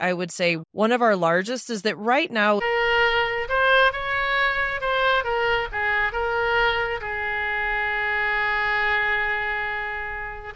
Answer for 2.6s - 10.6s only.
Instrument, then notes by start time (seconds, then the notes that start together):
oboe
2.60 A#4
3.48 C5
3.92 C#5
4.81 C5
5.24 A#4
5.72 G#4
6.12 A#4
7.00 G#4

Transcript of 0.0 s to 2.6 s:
I would say one of our largest is that right now